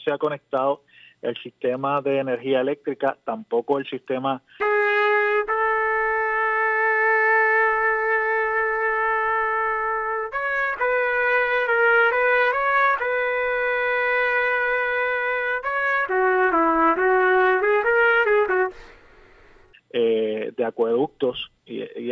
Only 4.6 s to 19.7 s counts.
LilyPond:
\new Staff \with { instrumentName = "trumpet" } { \time 4/4 \tempo 4 = 136 gis'2 a'2~ | a'1~ | a'1~ | a'4 cis''4 b'2 |
ais'4 b'4 cis''4 b'4~ | b'1~ | b'4 cis''4 fis'4 e'4 | fis'4. gis'8 ais'4 gis'8 fis'8 | }